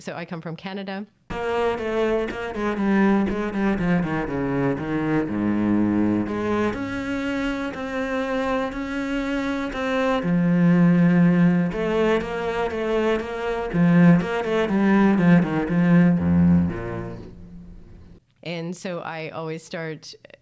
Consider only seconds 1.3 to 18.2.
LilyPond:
\new Staff \with { instrumentName = "cello" } { \time 4/4 \tempo 4 = 121 ais4 a4 ais8 gis8 g4 | gis8 g8 f8 dis8 cis4 dis4 | gis,2 gis4 cis'4~ | cis'4 c'2 cis'4~ |
cis'4 c'4 f2~ | f4 a4 ais4 a4 | ais4 f4 ais8 a8 g4 | f8 dis8 f4 f,4 ais,4 | }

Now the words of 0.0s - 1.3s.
So I come from Canada,